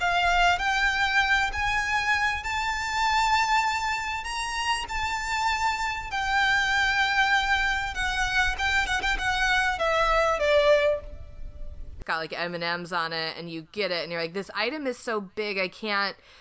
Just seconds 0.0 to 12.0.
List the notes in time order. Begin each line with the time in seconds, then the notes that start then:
0.00 F5
0.58 G5
1.52 G#5
2.43 A5
4.24 A#5
4.88 A5
6.10 G5
7.94 F#5
8.58 G5
8.86 F#5
9.02 G5
9.18 F#5
9.78 E5
10.39 D5